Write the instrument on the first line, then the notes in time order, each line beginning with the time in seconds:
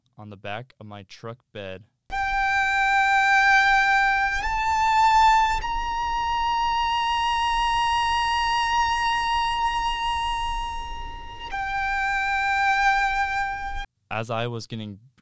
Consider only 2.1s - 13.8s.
violin
2.10 G5
4.42 A5
5.61 A#5
11.51 G5